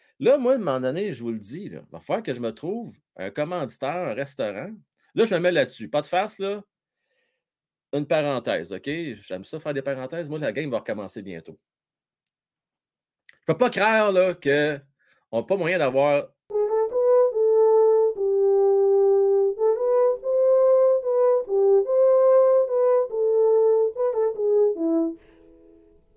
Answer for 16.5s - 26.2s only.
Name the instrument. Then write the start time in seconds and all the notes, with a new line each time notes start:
horn
16.50 G#4
16.68 A4
16.91 B4
17.32 A4
18.16 G4
19.57 A4
19.76 B4
20.22 C5
21.02 B4
21.47 G4
21.85 C5
22.67 B4
23.10 A4
23.95 B4
24.13 A4
24.35 G#4
24.75 E4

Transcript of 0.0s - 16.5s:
Là, moi, à un moment donné, je vous le dis, il va falloir que je me trouve un commanditaire, un restaurant. Là, je me mets là-dessus. Pas de farce, là. Une parenthèse, OK? J'aime ça faire des parenthèses. Moi, la game va recommencer bientôt. Je ne peux pas croire qu'on n'a pas moyen d'avoir.